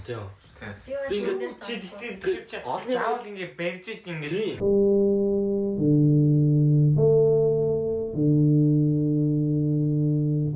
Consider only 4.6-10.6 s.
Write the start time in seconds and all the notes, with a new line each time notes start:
4.60 G3
5.77 D3
6.96 A3
8.14 D3